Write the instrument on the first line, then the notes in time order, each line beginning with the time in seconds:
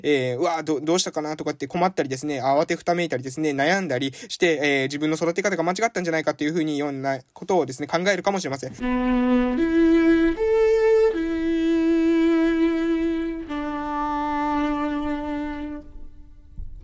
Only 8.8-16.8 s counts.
viola
8.80 B3
9.58 E4
10.36 A4
11.13 E4
13.47 D4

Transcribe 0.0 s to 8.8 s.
えー、うわど、どうしたかなとかって困ったりですね、慌てふためいたりですね、悩んだりして、えー、自分の育て方が間違ったんじゃないかっていうふうにようなことをですね、考えるかもしれません。